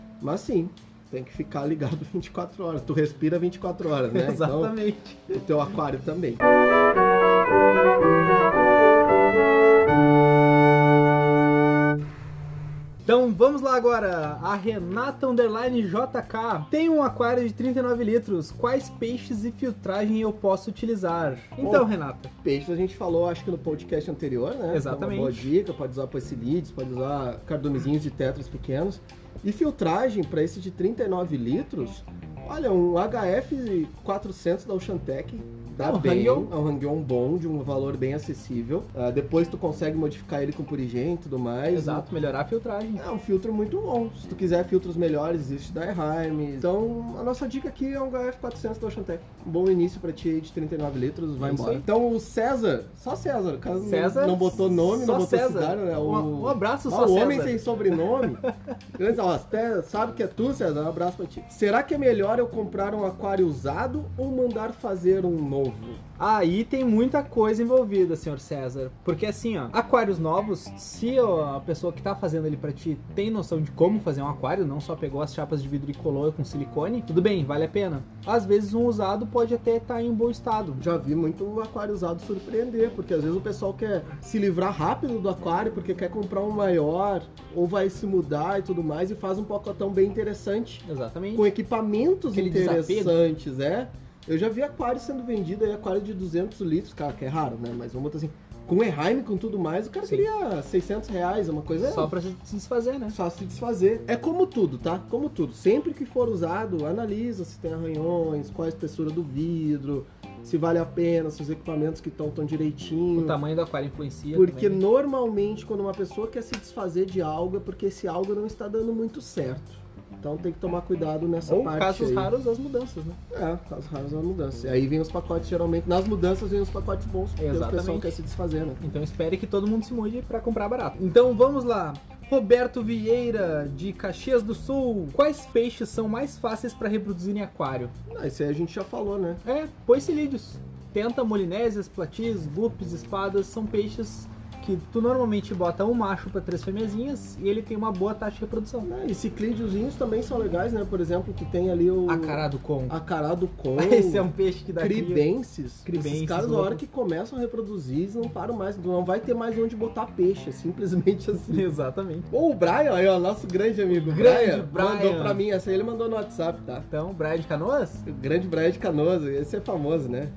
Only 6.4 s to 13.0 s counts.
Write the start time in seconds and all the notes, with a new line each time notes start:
6.40 B3 D4 F#4 D5
6.69 E4 G#4
6.93 F#3 F#4 A#4 C#5
7.20 E4
7.44 G3 D4 B4
7.72 F#3 E4
7.84 F#4
8.00 E3 G4 C#5
8.25 F#3 F#4 A#4
8.39 E4
8.51 B3 D4 F#4 D5
8.77 A3 G4
8.92 A4
9.06 G3 B4 E5
9.31 A3 C#4 A4
9.86 D3 D4 F#5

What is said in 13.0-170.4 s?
Então vamos lá agora. A Renata Underline JK. Tem um aquário de 39 litros. Quais peixes e filtragem eu posso utilizar? Então, Bom, Renata. Peixe a gente falou, acho que no podcast anterior, né? Exatamente. É uma boa dica, pode usar poecilídeos, pode usar cardumezinhos de tetras pequenos. E filtragem para esse de 39 litros, olha, um HF 400 da Oceantec dá É um bem, hang-on. é um hang-on bom, de um valor bem acessível. Ah, depois tu consegue modificar ele com purigem e tudo mais. Exato, melhorar a filtragem. É um filtro muito bom. Se tu quiser filtros melhores, existe da Erheim. Então, a nossa dica aqui é um HF400 da Oceantec. Um bom início pra ti aí de 39 litros, vai É embora. Então, o César, só César, caso César, não, botou nome, não botou César. cidade, né? O, Um- um abraço, Ah, só O homem César. sem sobrenome. Grande, ó, até sabe que é tu, César? Um abraço pra ti. Será que é melhor eu comprar um aquário usado ou mandar fazer um novo? Aí tem muita coisa envolvida, senhor César. Porque assim, ó, aquários novos, se ó, a pessoa que tá fazendo ele pra ti tem noção de como fazer um aquário, não só pegou as chapas de vidro e colou com silicone, tudo bem, vale a pena. Às vezes um usado pode até estar em bom estado. Já vi muito aquário usado surpreender, porque às vezes o pessoal quer se livrar rápido do aquário porque quer comprar um maior ou vai se mudar e tudo mais e faz um pacotão bem interessante Exatamente. com equipamentos Aquele desapego. interessantes, é. Eu já vi aquário sendo vendido aí, aquário de 200 litros, cara, que é raro, né? Mas vamos botar assim, com Erheim, com tudo mais, o cara Sim. queria 600 reais, uma coisa Só pra se desfazer, né? só se desfazer. É como tudo, tá? Como tudo. Sempre que for usado, analisa se tem arranhões, qual a espessura do vidro, se vale a pena, se os equipamentos que estão tão direitinho. O tamanho do aquário influencia. Porque também. normalmente quando uma pessoa quer se desfazer de algo é porque esse algo não está dando muito certo. Então tem que tomar cuidado nessa Ou parte. casos aí. raros, as mudanças, né? É, casos raros é uma mudança. E aí vem os pacotes, geralmente, nas mudanças vem os pacotes bons, porque o pessoal Exatamente. quer se desfazer, né? Então espere que todo mundo se mude pra comprar barato. Então vamos lá. Roberto Vieira, de Caxias do Sul. Quais peixes são mais fáceis pra reproduzir em aquário? Ah, isso aí a gente já falou, né? É, poicilídeos. Tenta, molinésias, platis, gupes, espadas são peixes que tu normalmente bota um macho pra três fêmeazinhas e ele tem uma boa taxa de reprodução. Né, E ciclídeozinhos também são legais, né? Por exemplo, tu tem ali o... Acarado com. Acarado com... Esse é um peixe que dá. Cribenses. Cribenses, Esses caras, na hora que começam a reproduzir, eles não param mais. Não vai ter mais onde botar peixe, é simplesmente assim. Exatamente. Ou o Brian, aí, ó, nosso grande amigo Grande Brian, mandou Brian. pra mim, essa aí ele mandou no WhatsApp, tá? Então, Brian de Canoas? O grande Brian de Canoas, esse é famoso, né?